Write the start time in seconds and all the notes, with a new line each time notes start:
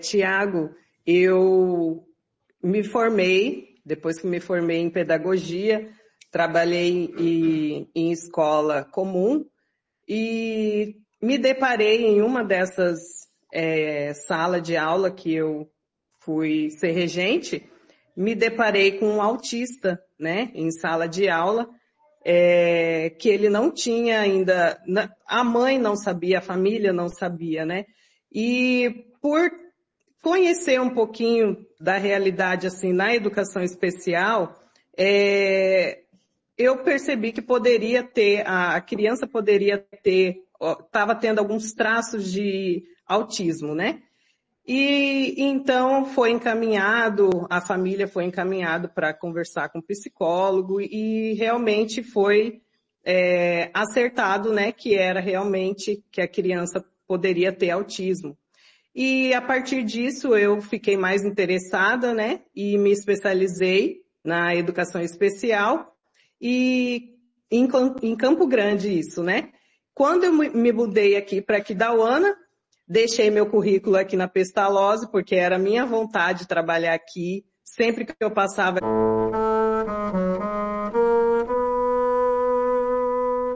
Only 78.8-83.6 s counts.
78.80 A2
79.31 A3
79.86 G#3
80.11 F#3
80.38 G#3
80.92 A#3
81.46 B3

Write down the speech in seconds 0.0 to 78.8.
Tiago, eu me formei, depois que me formei em pedagogia, trabalhei em, em escola comum e me deparei em uma dessas é, salas de aula que eu fui ser regente, me deparei com um autista, né, em sala de aula, é, que ele não tinha ainda, a mãe não sabia, a família não sabia, né? E por conhecer um pouquinho da realidade assim na educação especial, é, eu percebi que poderia ter, a, criança poderia ter, estava tendo alguns traços de autismo, né? E então foi encaminhado, a família foi encaminhado para conversar com o psicólogo e realmente foi é, acertado, né, que era realmente que a criança poderia ter autismo. E a partir disso eu fiquei mais interessada, né, e me especializei na educação especial e em, em Campo Grande isso, né. Quando eu me mudei aqui para Aquidauana, Deixei meu currículo aqui na Pestalozzi, porque era minha vontade trabalhar aqui. Sempre que eu passava